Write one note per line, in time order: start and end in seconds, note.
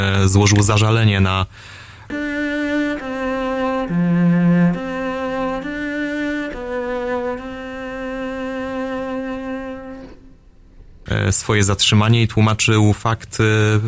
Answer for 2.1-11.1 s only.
2.10 2.98 D4
2.99 3.88 C4
3.88 4.74 F3
4.74 5.62 C4
5.62 6.50 D4
6.53 7.38 B3
7.38 10.03 C4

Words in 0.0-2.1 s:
E, Złożył zażalenie na e,